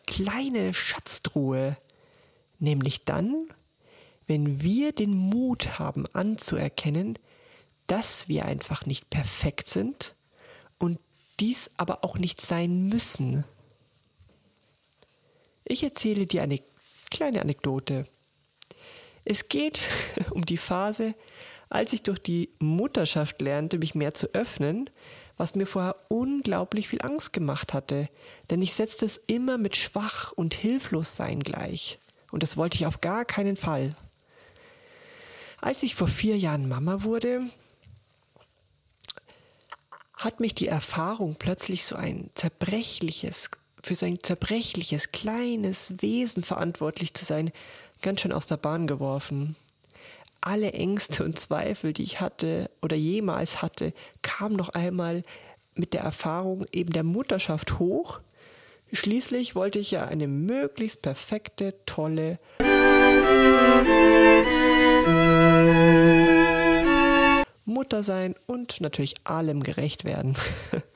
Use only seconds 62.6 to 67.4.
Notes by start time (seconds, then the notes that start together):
62.60 B3 D4 G4 G5
63.22 C4 E5
63.54 B3
63.84 A3 E4 C5 A5
64.43 B3 D#4 B4 B5
65.04 E3 E4 E5
65.66 G#5
66.25 E4
66.83 C#4 C#5 A5